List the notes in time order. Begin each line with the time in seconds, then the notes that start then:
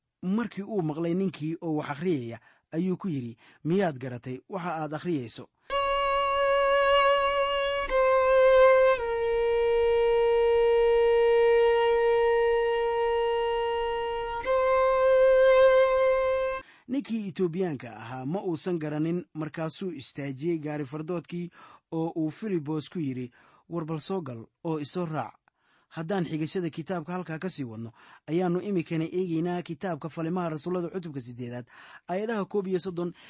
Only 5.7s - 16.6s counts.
5.70 C#5
7.89 C5
8.98 A#4
14.44 C5